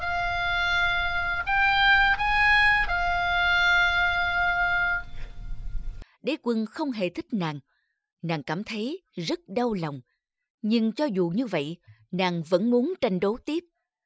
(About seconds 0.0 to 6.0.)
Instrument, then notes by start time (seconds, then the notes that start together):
oboe
0.00 F5
1.45 G5
2.18 G#5
2.88 F5